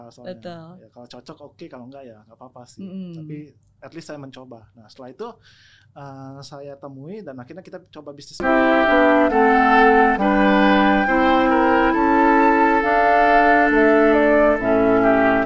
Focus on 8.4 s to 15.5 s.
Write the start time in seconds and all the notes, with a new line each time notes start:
8.40 C4 E4 G4 E5
8.86 B3 D4
9.29 A3 C4 A4 F#5
10.17 G3 D4 B4 G5
11.06 C4 E4 C5
11.49 A#4
11.92 C#4 A4 A5
12.82 D4 F5
13.70 A3 E5
14.13 D5
14.59 A2 C#4 E5
15.02 G4